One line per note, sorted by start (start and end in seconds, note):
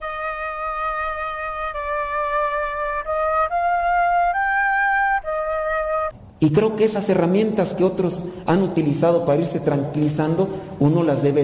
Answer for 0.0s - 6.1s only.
0.00 1.73 D#5
1.73 3.04 D5
3.04 3.48 D#5
3.49 4.33 F5
4.33 5.20 G5
5.23 6.10 D#5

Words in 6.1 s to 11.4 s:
Y creo que esas herramientas que otros han utilizado para irse tranquilizando, uno las debe